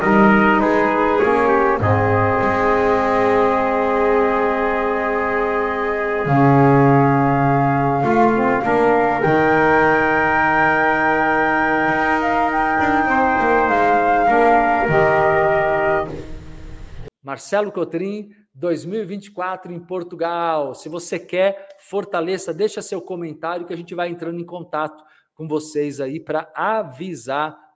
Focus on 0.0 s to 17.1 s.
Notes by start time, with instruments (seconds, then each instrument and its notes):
0.00 double bass G3, saxophone D#4, trumpet A#4, flute D#5
0.60 double bass G#3, trumpet G#4, flute B4
1.19 double bass A#3, saxophone C#4, flute C#5
1.48 trumpet G4
1.79 double bass G#2, saxophone C4, trumpet G#4, flute D#5
2.41 double bass G#3
6.25 double bass C#3, saxophone C#4, flute F5
8.03 double bass A3, saxophone F4, trumpet F4
8.34 saxophone C4
8.61 double bass A#3, saxophone D4, trumpet A#4
9.21 double bass D#3, saxophone D#4, flute G5
11.88 double bass D#4
12.21 flute F5
12.51 flute G5
12.79 double bass D4
13.05 double bass C4, trumpet C5
13.39 double bass A#3
13.68 double bass G#3, flute F5
14.26 double bass A#3, saxophone D4, trumpet A#4
14.87 double bass D#3, saxophone G4, flute D#5